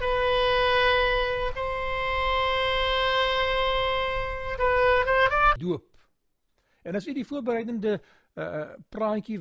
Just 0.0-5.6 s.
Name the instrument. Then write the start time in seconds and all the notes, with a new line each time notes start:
oboe
0.00 B4
1.55 C5
4.58 B4
5.05 C5
5.29 D5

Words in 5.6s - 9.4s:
doop. En as u die voorbereidende uh praatjie